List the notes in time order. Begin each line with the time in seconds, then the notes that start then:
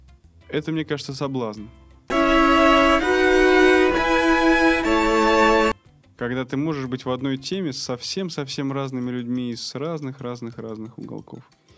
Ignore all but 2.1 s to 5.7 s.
2.10 C#4 E4 C#5 E5
2.99 D#4 F#4 B4 F#5
3.92 E4 G#5
4.83 A3 C#5 A5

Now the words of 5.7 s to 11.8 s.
Когда ты можешь быть в одной теме с совсем-совсем разными людьми из разных-разных-разных уголков.